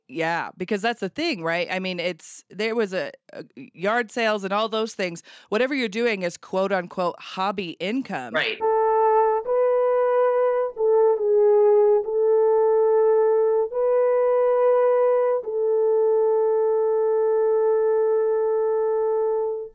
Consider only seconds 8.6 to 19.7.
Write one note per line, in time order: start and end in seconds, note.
8.60 9.44 A4
9.45 10.74 B4
10.76 11.17 A4
11.17 12.03 G#4
12.04 13.71 A4
13.71 15.42 B4
15.43 19.72 A4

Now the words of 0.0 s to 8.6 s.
Yeah. Because that's the thing, right? I mean, it's there was a, a yard sales and all those things. Whatever you're doing is quote unquote hobby income. Right.